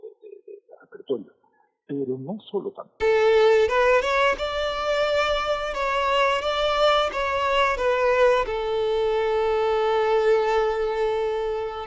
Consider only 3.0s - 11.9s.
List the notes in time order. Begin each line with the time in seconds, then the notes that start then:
3.00 A4
3.68 B4
4.01 C#5
4.38 D5
5.74 C#5
6.41 D5
7.12 C#5
7.77 B4
8.45 A4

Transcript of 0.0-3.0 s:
de, de, de, repertorio. Pero no solo,